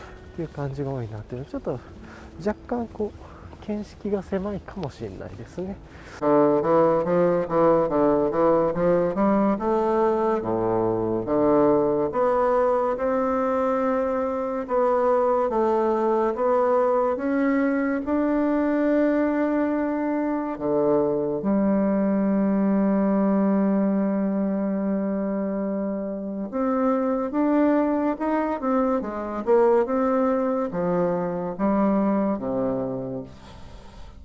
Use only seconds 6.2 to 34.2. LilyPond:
\new Staff \with { instrumentName = "bassoon" } { \time 4/4 \tempo 4 = 71 d8 e8 f8 e8 d8 e8 f8 g8 | a4 a,4 d4 b4 | c'2 b4 a4 | b4 cis'4 d'2~ |
d'4 d4 g2~ | g1 | c'4 d'4 dis'8 c'8 gis8 ais8 | c'4 f4 g4 c4 | }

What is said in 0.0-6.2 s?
っていう感じが多いなっていうのはちょっと若干こう見識が狭いかもしれないですね。